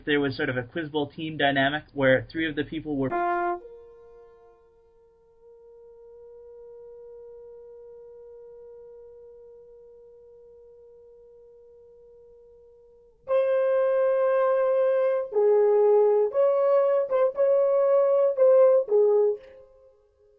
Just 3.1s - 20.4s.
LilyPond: \new Staff \with { instrumentName = "horn" } { \time 4/4 \tempo 4 = 118 f'4 ais'2.~ | ais'1~ | ais'1~ | ais'1~ |
ais'1 | c''1 | gis'2 cis''4. c''8 | cis''2 c''4 gis'4 | }